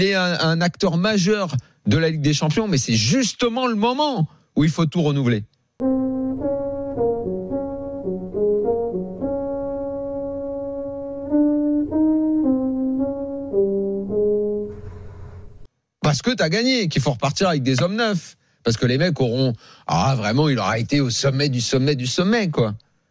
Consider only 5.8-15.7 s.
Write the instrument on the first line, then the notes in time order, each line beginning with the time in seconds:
tuba
5.80 C4
6.40 C#4
6.97 A#3
7.24 F#3
7.50 C#4
8.04 F#3
8.34 G#3
8.64 A#3
8.91 F#3
9.21 C#4
11.29 D4
11.90 D#4
12.43 C4
12.98 C#4
13.51 G3
14.10 G#3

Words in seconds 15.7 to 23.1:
Parce que tu as gagné, qu'il faut repartir avec des hommes neufs. Parce que les mecs auront, ah vraiment, il aura été au sommet du sommet du sommet, quoi.